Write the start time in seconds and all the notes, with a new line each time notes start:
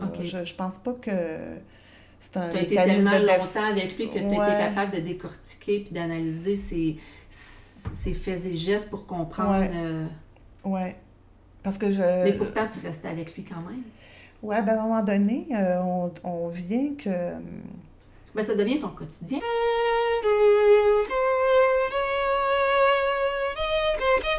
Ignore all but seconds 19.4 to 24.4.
19.40 A#4
20.22 G#4
21.09 C5
21.90 C#5
23.55 D#5
23.99 C5
24.23 D#5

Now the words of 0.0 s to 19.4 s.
Là. Je, je pense pas que c'est un Tu as été tellement longtemps avec lui que tu as été capable de décortiquer puis d'analyser ses, ses faits et gestes pour comprendre... Euh, oui. Parce que je. Mais pourtant, tu restais avec lui quand même. Oui, ben à un moment donné, euh, on, on, vient que. Ben, ça devient ton quotidien.